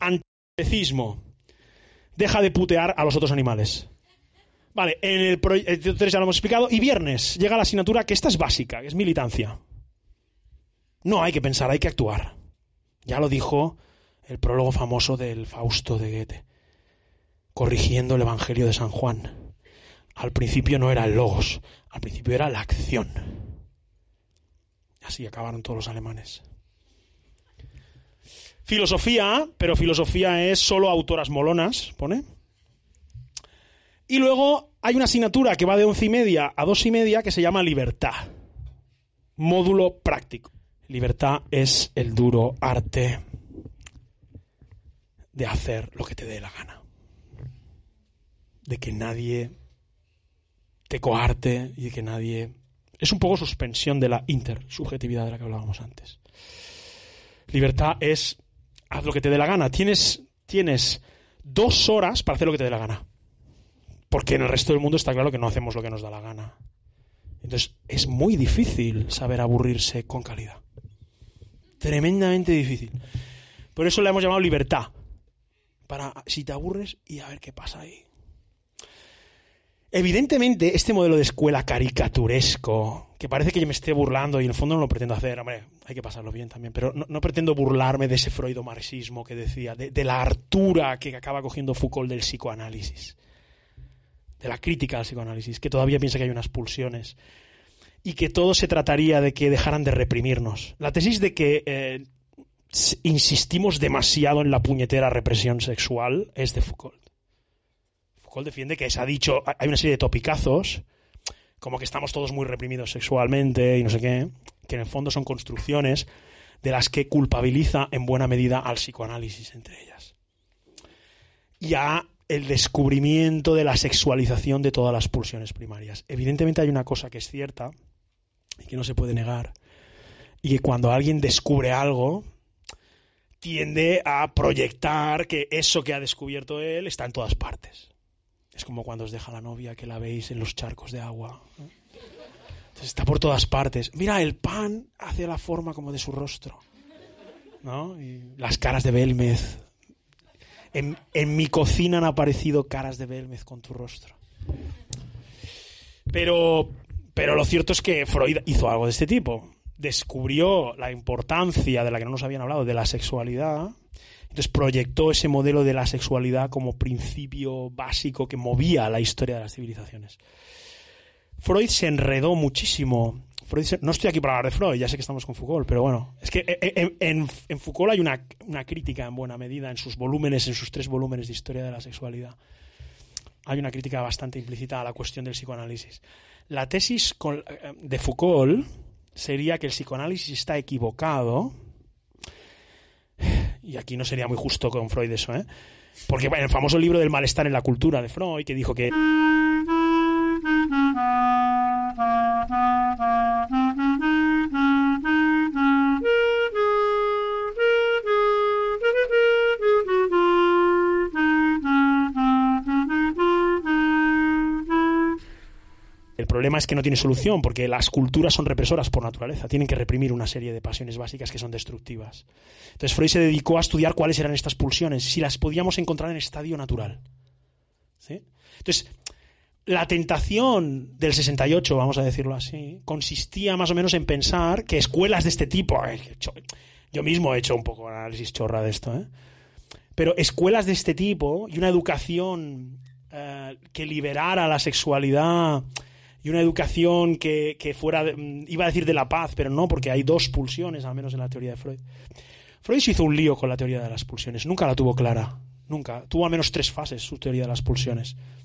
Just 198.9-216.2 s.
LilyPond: \new Staff \with { instrumentName = "clarinet" } { \time 4/4 \tempo 4 = 118 dis'4. e'4. dis'8 cis'8 | b2 ais4 b4 | ais4 c'8 cis'8 dis'4 cis'4 | dis'4 cis'4 ais'4 gis'4~ |
gis'4 ais'4 gis'4. ais'16 b'16 | ais'4 gis'8 fis'8 f'2 | dis'4 cis'4 c'4 cis'8 dis'8 | f'4 dis'2 e'4 | }